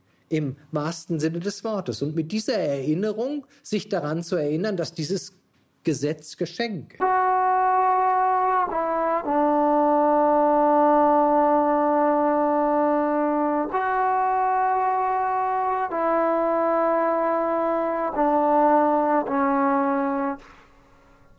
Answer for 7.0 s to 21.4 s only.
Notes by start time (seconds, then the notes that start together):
7.00 F#4
8.70 E4
9.24 D4
13.72 F#4
15.90 E4
18.15 D4
19.27 C#4